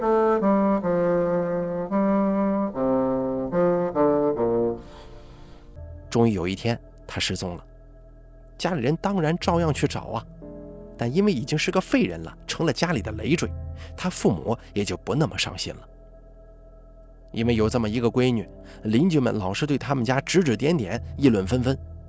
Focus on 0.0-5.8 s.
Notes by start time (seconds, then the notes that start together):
0.00 A3
0.40 G3
0.82 F3
1.89 G3
2.73 C3
3.51 F3
3.93 D3
4.35 A#2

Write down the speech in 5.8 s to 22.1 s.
终于有一天他失踪了。家里人当然照样去找啊，但因为已经是个废人了，成了家里的累赘，他父母也就不那么伤心了。因为有这么一个闺女，邻居们老是对他们家指指点点，议论纷纷，